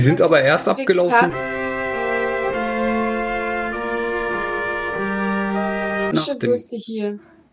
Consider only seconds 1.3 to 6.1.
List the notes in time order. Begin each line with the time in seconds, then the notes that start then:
1.30 C4 G4 C5 E5
1.92 A#3
2.52 A3 F4 F5
3.72 A#3 A#4 D5
4.33 G#3
4.95 G3 G4
5.54 D#5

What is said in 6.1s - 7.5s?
nach dem. Würste hier.